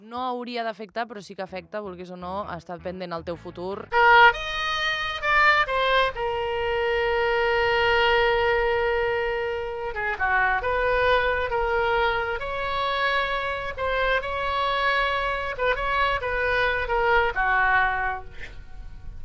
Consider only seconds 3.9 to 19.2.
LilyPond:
\new Staff \with { instrumentName = "oboe" } { \time 4/4 \tempo 4 = 134 ais'4 dis''2 d''4 | c''4 ais'2.~ | ais'1~ | ais'4. gis'8 fis'4 b'4~ |
b'4 ais'2 cis''4~ | cis''2 c''4 cis''4~ | cis''2 b'8 cis''4 b'8~ | b'4 ais'4 fis'2 | }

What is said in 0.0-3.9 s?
No hauria d'afectar, però sí que afecta, vulguis o no, estar pendent al teu futur